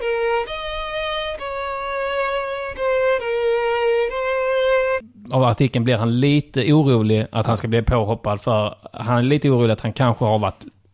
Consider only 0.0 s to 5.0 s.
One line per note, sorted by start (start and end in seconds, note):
0.00 0.45 A#4
0.46 1.37 D#5
1.38 2.75 C#5
2.76 3.19 C5
3.19 4.09 A#4
4.09 5.00 C5